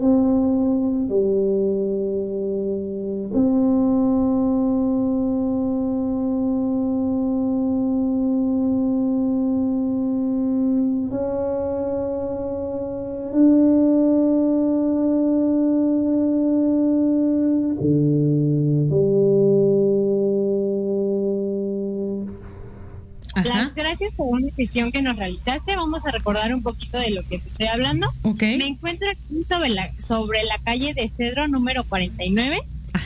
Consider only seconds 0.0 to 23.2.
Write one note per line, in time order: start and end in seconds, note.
0.00 1.09 C4
1.09 3.31 G3
3.33 11.11 C4
11.11 13.32 C#4
13.32 17.76 D4
17.80 18.89 D3
18.89 22.23 G3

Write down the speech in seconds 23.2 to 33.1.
las gracias por una gestión que nos realizaste. Vamos a recordar un poquito de lo que te estoy hablando. Me encuentro aquí sobre la, sobre la calle de Cedro número 49